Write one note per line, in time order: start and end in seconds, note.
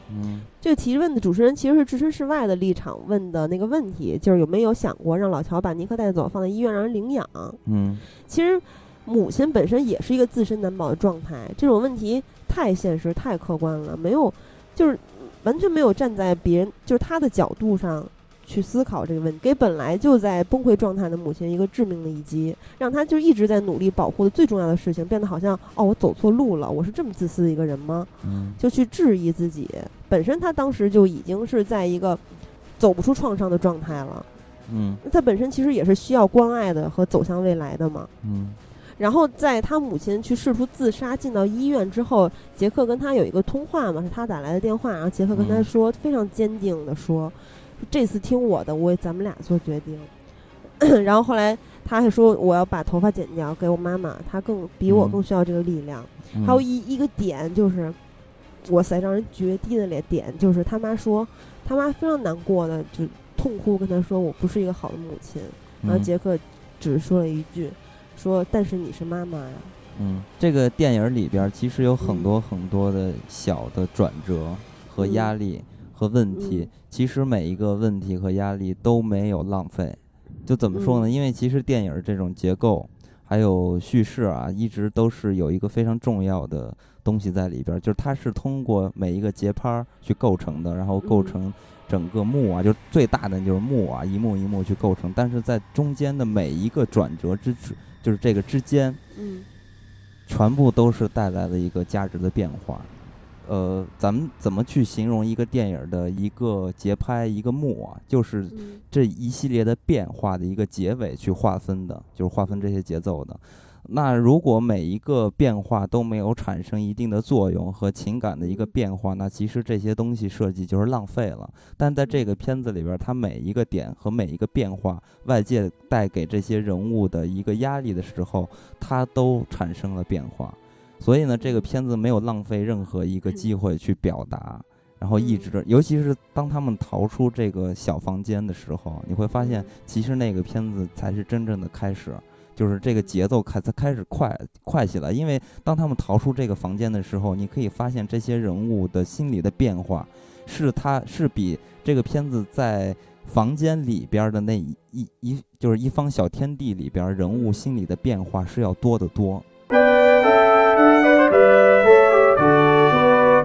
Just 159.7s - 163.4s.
159.70 160.24 B3
159.70 160.22 B4
159.70 160.24 D5
159.70 160.76 G5
160.22 160.76 C#4
160.22 161.03 A4
160.22 161.02 E5
160.76 161.30 D4
160.76 161.30 F#5
161.02 161.16 B4
161.02 161.83 D5
161.18 161.31 C5
161.30 161.83 G3
161.30 161.85 B4
161.30 162.36 E5
161.83 162.36 A3
161.83 162.11 A4
161.83 162.40 C#5
162.11 162.37 G4
162.36 162.91 D3
162.36 163.44 F#4
162.36 162.93 A4
162.36 163.43 D5
162.91 163.44 B3
162.91 163.44 B4